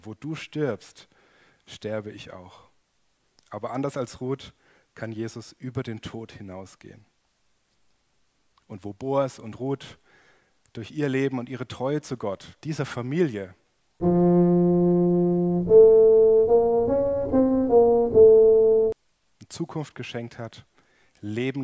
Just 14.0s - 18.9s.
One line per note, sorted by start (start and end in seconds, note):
14.01 15.65 F3
15.67 16.47 A3
16.47 16.87 A#3
16.87 17.28 C#4
17.31 17.69 C4
17.69 18.10 A#3
18.13 18.92 A3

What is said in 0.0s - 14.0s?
Wo du stirbst, sterbe ich auch. Aber anders als Ruth kann Jesus über den Tod hinausgehen. Und wo Boas und Ruth durch ihr Leben und ihre Treue zu Gott dieser Familie